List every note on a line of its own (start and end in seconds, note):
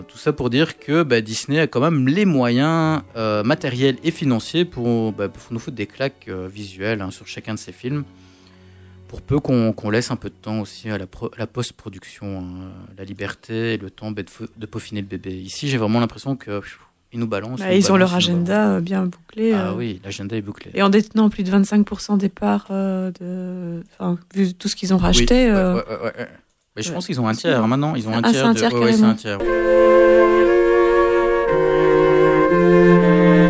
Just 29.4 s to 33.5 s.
29.40 30.46 A3
29.40 31.43 F4
29.40 30.44 C5
29.40 30.46 C5
30.44 31.48 A#3
30.44 32.47 A#4
30.44 31.47 C#5
31.47 32.50 D#3
31.47 32.48 F#4
31.47 33.50 C5
32.48 33.50 F3
32.48 32.99 F4
32.48 33.50 A4
33.01 33.50 D#4